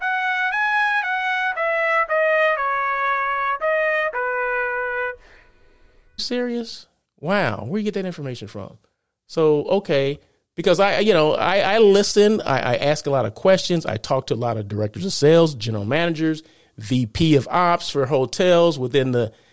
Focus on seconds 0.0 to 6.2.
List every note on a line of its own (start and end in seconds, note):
0.00 0.51 F#5
0.51 1.03 G#5
1.03 1.54 F#5
1.55 2.07 E5
2.08 2.56 D#5
2.56 3.59 C#5
3.60 4.12 D#5
4.13 5.17 B4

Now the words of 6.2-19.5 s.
serious? Wow, where you get that information from? So, okay, because I, you know, I, I listen, I, I ask a lot of questions, I talk to a lot of directors of sales, general managers, VP of ops for hotels within the